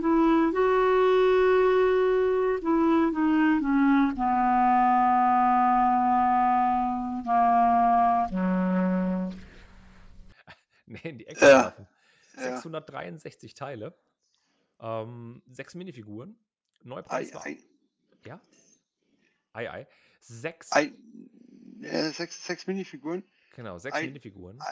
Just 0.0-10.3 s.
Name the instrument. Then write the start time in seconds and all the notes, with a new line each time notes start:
clarinet
0.00 E4
0.52 F#4
2.61 E4
3.12 D#4
3.60 C#4
4.16 B3
7.24 A#3
8.29 F#3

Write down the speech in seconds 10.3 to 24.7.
nee, in die Ecke Ja. Ja. 663 Teile. Ähm, sechs Minifiguren. Ei, Neupreis war. ei, Ja? Ei, ei. Sechs. ei, äh, sechs, sechs Minifiguren. Genau, sechs Ei- Minifiguren.